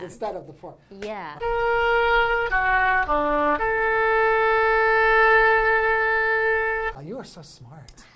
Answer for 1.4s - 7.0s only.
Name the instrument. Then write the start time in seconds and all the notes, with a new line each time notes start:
oboe
1.40 A#4
2.50 F#4
3.06 D4
3.58 A4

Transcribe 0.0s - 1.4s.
instead of the pork. Yeah.